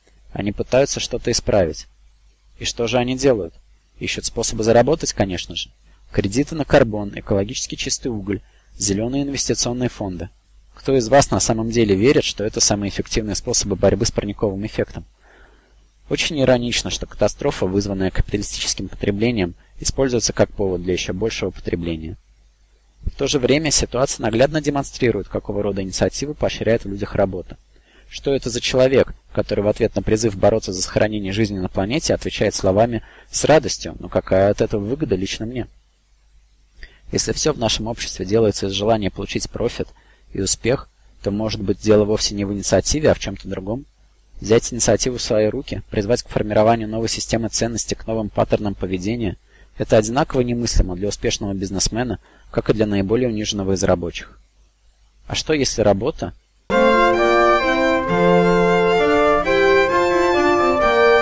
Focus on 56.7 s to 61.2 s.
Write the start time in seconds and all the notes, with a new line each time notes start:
56.70 A3 C4 C5 F5
56.92 F4
57.12 A#3 D5 G5
57.59 C4 E4 C5
58.07 F3 A4 F5
58.98 D4 D5
59.42 E4 G4 C5 G5
59.87 F4 A5
60.10 E4
60.33 D4 D5
60.58 C4
60.79 A#3 A#4 G5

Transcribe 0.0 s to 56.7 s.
Они пытаются что-то исправить. И что же они делают? Ищут способы заработать, конечно же. Кредиты на карбон, экологически чистый уголь, зеленые инвестиционные фонды. Кто из вас на самом деле верит, что это самые эффективные способы борьбы с парниковым эффектом? Очень иронично, что катастрофа, вызванная капиталистическим потреблением, используется как повод для еще большего потребления. В то же время ситуация наглядно демонстрирует, какого рода инициативы поощряет в людях работа. Что это за человек, который в ответ на призыв бороться за сохранение жизни на планете отвечает словами «с радостью, но какая от этого выгода лично мне?» Если все в нашем обществе делается из желания получить профит и успех, то может быть дело вовсе не в инициативе, а в чем-то другом. Взять инициативу в свои руки, призвать к формированию новой системы ценностей, к новым паттернам поведения– это одинаково немыслимо для успешного бизнесмена, как и для наиболее униженного из рабочих. А что если работа,